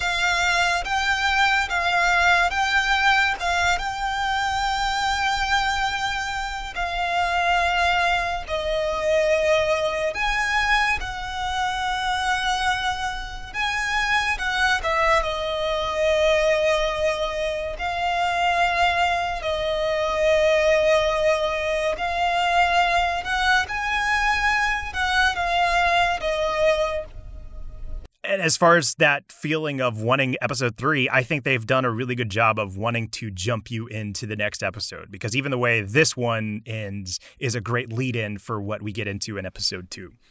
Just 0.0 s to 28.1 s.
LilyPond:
\new Staff \with { instrumentName = "violin" } { \time 4/4 \tempo 4 = 71 f''4 g''4 f''4 g''4 | f''8 g''2.~ g''8 | f''2 dis''2 | gis''4 fis''2. |
gis''4 fis''8 e''8 dis''2~ | dis''4 f''2 dis''4~ | dis''2 f''4. fis''8 | gis''4. fis''8 f''4 dis''4 | }